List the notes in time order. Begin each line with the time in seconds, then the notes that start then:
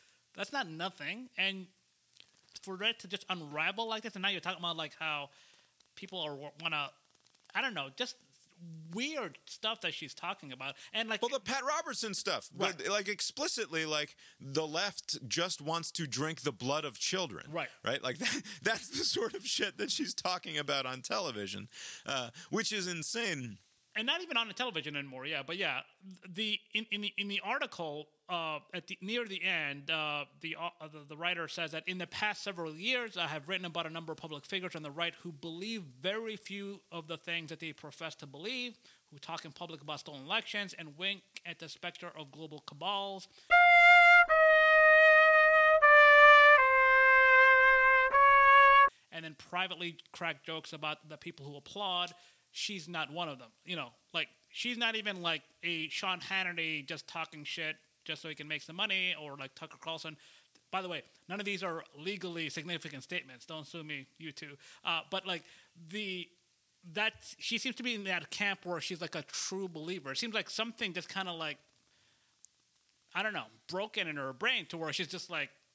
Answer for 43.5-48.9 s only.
43.50 F5
44.29 D#5
45.81 D5
46.57 C5
48.11 C#5